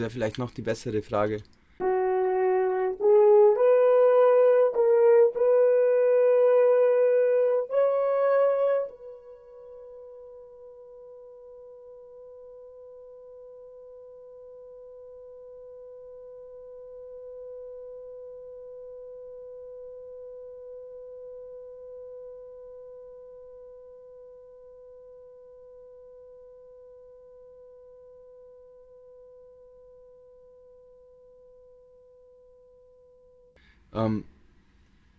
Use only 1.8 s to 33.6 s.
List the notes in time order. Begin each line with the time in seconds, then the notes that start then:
1.80 F#4
3.00 G#4
3.55 B4
4.74 A#4
5.35 B4
7.69 C#5
8.89 B4